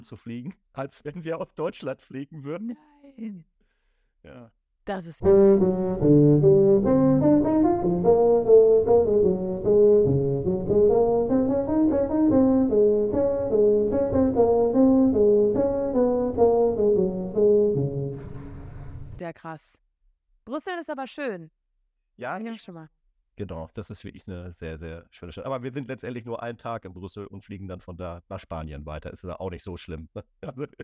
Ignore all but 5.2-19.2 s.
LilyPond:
\new Staff \with { instrumentName = "tuba" } { \time 4/4 \tempo 4 = 148 g4 fis4 d4 g4 | c'4 d'8 dis'8 f'8 f8 ais4 | a4 ais8 gis8 fis4 gis4 | cis4 fis8 gis8 ais4 c'8 cis'8 |
dis'8 cis'8 dis'8 c'4 gis4 cis'8~ | cis'8 gis4 cis'8 c'8 ais4 c'8~ | c'8 gis4 cis'4 b4 ais8~ | ais8 gis8 fis4 gis4 cis4 | }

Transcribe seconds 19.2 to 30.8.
ja krass. Brüssel ist aber schön. ja ich, schon mal. genau, das ist wirklich eine sehr, sehr schöne Stadt. Aber wir sind letztendlich nur einen Tag in Brüssel und fliegen dann von da nach Spanien weiter. Ist ja auch nicht so schlimm.